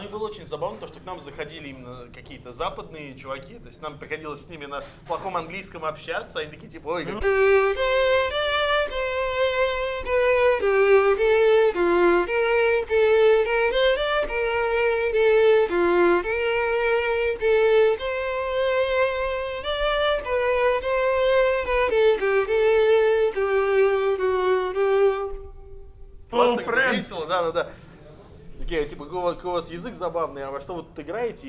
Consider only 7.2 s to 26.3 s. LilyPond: \new Staff \with { instrumentName = "violin" } { \time 4/4 \tempo 4 = 106 g'4 c''4 d''4 c''4~ | c''4 b'4 g'4 a'4 | f'4 ais'4 a'4 ais'8 c''8 | d''8 ais'4. a'4 f'4 |
ais'2 a'4 c''4~ | c''2 d''4 b'4 | c''4. b'8 a'8 g'8 a'4~ | a'8 g'4. fis'4 g'4 | }